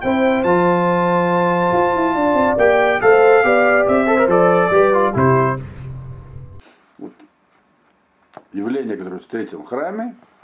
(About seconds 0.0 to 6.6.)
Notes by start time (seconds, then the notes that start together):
0.00 C4 E4 C5 G5
0.43 F3 F4 A5
1.72 F4
1.94 E4
2.15 D4 D5
2.33 C4
2.57 A#3 G4 G5
3.00 A3 A4 C5 F5
3.43 B3 G4 D5
3.87 C4 E5
4.06 A4 C5
4.17 A#4
4.26 F3 A4 D5
4.70 G3 G4 B4
4.93 F4
5.12 C3 E4 G4 C5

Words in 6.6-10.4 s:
Вот. Явление, которое встретил в храме,